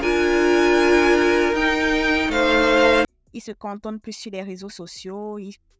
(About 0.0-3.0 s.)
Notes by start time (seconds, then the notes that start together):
0.00 D4 F4 A#4 G#5
1.52 D#4 G5
2.28 A3 C5 F5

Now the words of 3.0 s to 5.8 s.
ils se contentent plus sur les réseaux sociaux, ils,